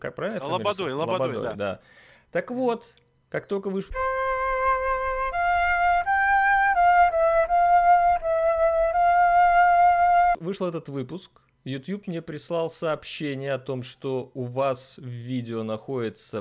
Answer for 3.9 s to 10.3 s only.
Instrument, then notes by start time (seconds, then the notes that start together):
flute
3.94 C5
5.32 F5
6.05 G5
6.74 F5
7.10 E5
7.47 F5
8.21 E5
8.93 F5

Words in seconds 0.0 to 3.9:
Как правильно? Лободой, Лободой, Лободой, да. да. Так вот, как только выш...